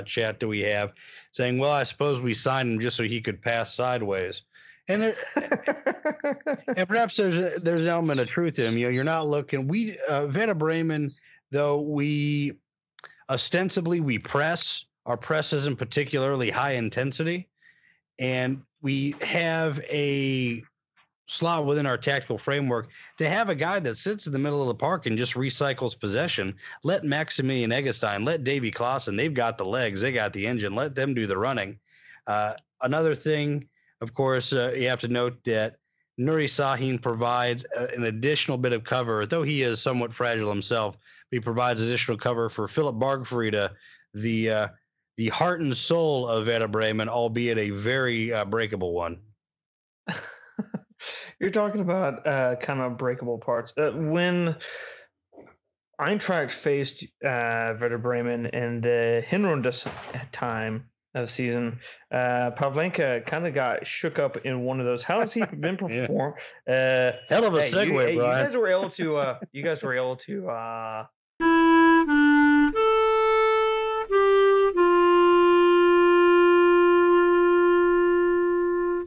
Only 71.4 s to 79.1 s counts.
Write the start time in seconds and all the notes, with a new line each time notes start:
71.40 E4
72.05 D4
72.72 A4
74.09 G4
74.73 F4